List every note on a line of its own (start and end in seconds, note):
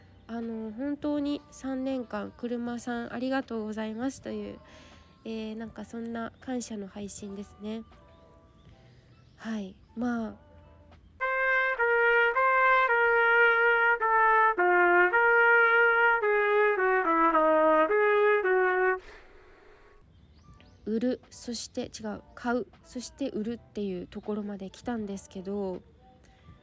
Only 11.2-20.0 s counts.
11.20 11.76 C5
11.78 12.33 A#4
12.34 12.88 C5
12.88 13.99 A#4
14.00 14.55 A4
14.58 15.11 F4
15.11 16.21 A#4
16.21 16.77 G#4
16.77 17.04 F#4
17.05 17.33 E4
17.33 17.88 D#4
17.89 18.43 G#4
18.43 18.99 F#4